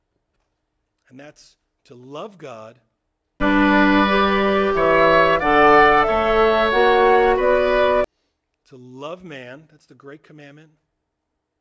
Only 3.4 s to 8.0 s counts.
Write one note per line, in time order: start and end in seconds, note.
3.40 4.71 G3
3.40 4.06 D4
3.40 4.72 B4
3.40 4.73 D5
4.07 5.41 G4
4.74 5.41 E3
4.74 5.39 C#5
4.74 5.39 E5
5.39 6.07 D3
5.39 6.71 A4
5.39 6.06 D5
5.39 6.02 F#5
6.02 7.36 C#5
6.02 6.69 E5
6.08 6.72 A3
6.70 7.37 A#3
6.70 8.04 F#4
6.70 7.37 F#5
7.36 8.04 B3
7.36 8.03 B4
7.36 8.04 D5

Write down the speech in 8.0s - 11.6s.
to love man, that's the great commandment,